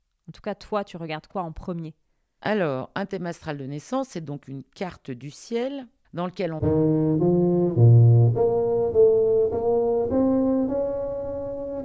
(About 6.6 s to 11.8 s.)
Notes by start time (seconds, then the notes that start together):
6.61 D#3
7.19 F3
7.76 A#2
8.35 A#3
8.92 A3
9.51 A#3
10.10 C4
10.68 C#4